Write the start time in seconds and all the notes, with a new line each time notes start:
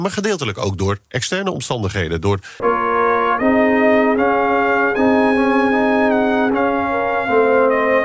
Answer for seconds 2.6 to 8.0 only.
2.60 A#3 F4 A#4 C#5
3.38 C4 D#4 G#4 D#5
4.16 C#4 F5
4.94 C4 D#4 G#5
5.35 C#4
5.72 D#4
6.11 F#5
6.51 C#4 F5
6.90 A#4
7.27 A3 C4 C5
7.69 D#5